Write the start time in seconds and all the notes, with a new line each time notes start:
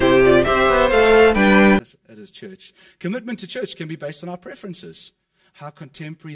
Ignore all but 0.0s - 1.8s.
0.00 C3 E4 G4 C5
0.24 F4 D5
0.44 C4 G4 C5 E5
0.69 B3
0.90 A3 A4 F5
1.34 G3 D4 B4 G5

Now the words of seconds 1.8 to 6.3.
us as a church. Commitment to church can be based on our preferences how contemporary